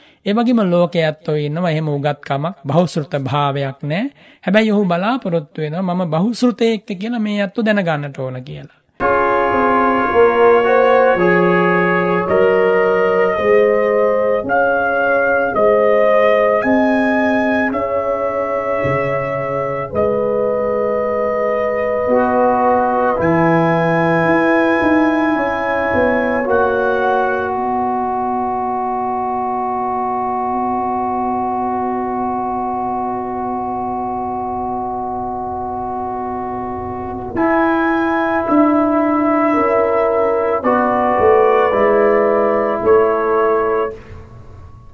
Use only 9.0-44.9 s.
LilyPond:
<<
  \new Staff \with { instrumentName = "trumpet" } { \time 4/4 \tempo 4 = 55 cis''2. dis''4~ | dis''4 f''4 dis''4 gis''4 | e''2 dis''2~ | dis''4 gis''2. |
fis''4 dis''2.~ | dis''1~ | dis''2 gis''4 e''4~ | e''4 d''2 cis''4 | }
  \new Staff \with { instrumentName = "horn" } { \time 4/4 gis'4 ais'8 c''8 cis''2 | c''4 cis''4 c''4 dis''4 | cis''2 b'2~ | b'2. cis''4~ |
cis''4 b'2.~ | b'1~ | b'1 | ais'4 b'2 a'4 | }
  \new Staff \with { instrumentName = "trombone" } { \time 4/4 f'4. fis'8 gis'4 ais'4 | gis'1~ | gis'1 | fis'4 e'2. |
fis'1~ | fis'1~ | fis'2 e'2~ | e'4 fis'4 e'2 | }
  \new Staff \with { instrumentName = "tuba" } { \time 4/4 cis'8 c'8 ais4 f4 fis4 | gis4 cis'4 gis4 c'4 | cis'4 cis4 gis2 | b4 e4 e'8 dis'8 cis'8 b8 |
ais4 b2.~ | b1~ | b2 e'4 d'4 | cis'4 b8 a8 gis4 a4 | }
>>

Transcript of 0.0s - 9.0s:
ඒවගේම ලෝක ඇත්තෝ ඉන්නවා එහෙම උගත්කමක් බහුසෘත භාවයක් නෑ හැබැයි ඔහු බලාපොරොත්තු වෙනවා මම බහුසෘතයෙක්ක කියලා මේ ඇත්තු දැනගන්නට ඕන කියලා.